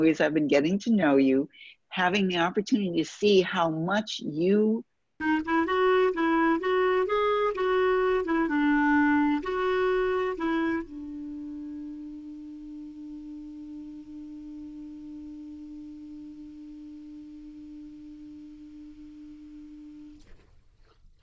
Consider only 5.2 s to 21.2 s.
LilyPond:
\new Staff \with { instrumentName = "clarinet" } { \time 4/4 \tempo 4 = 128 dis'8 e'8 fis'4 e'4 fis'4 | gis'4 fis'4. e'8 d'4~ | d'4 fis'2 e'4 | d'1~ |
d'1~ | d'1~ | d'1~ | d'1 | }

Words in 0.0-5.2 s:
you as I've been getting to know you, having the opportunity to see how much you